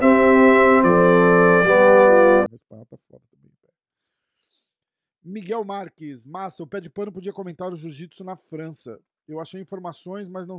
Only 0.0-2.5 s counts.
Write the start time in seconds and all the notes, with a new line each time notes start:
0.00 C4 G4 E5
0.83 F3 A4 D5
1.63 G3 B3 G4
2.07 F4